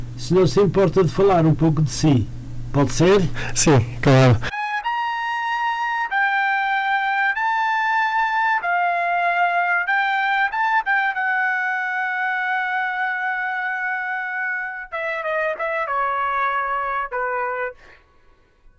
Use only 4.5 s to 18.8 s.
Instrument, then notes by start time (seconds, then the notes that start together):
trumpet
4.50 G#5
4.83 A#5
6.10 G5
7.35 A5
8.62 F5
9.87 G5
10.51 A5
10.85 G5
11.14 F#5
14.91 E5
15.23 D#5
15.58 E5
15.87 C#5
17.11 B4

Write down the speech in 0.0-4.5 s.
se não se importa de falar um pouco de si. Pode ser? Sim, claro.